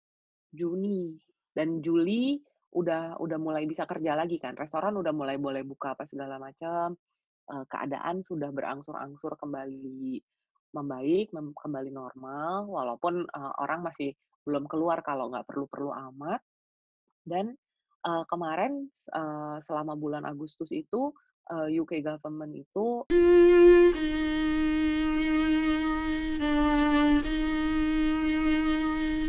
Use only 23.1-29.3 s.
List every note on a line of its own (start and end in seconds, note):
23.10 23.92 F4
23.94 26.40 D#4
26.40 27.22 D4
27.24 29.28 D#4